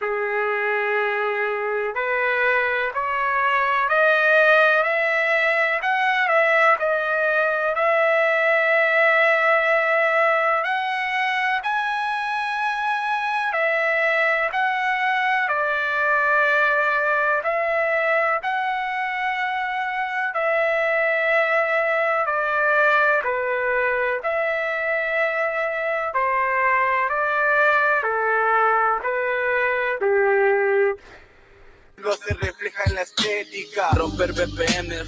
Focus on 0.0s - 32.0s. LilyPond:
\new Staff \with { instrumentName = "trumpet" } { \time 4/4 \tempo 4 = 62 gis'2 b'4 cis''4 | dis''4 e''4 fis''8 e''8 dis''4 | e''2. fis''4 | gis''2 e''4 fis''4 |
d''2 e''4 fis''4~ | fis''4 e''2 d''4 | b'4 e''2 c''4 | d''4 a'4 b'4 g'4 | }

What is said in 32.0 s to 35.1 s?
no se refleja en la estética. Romper BPM,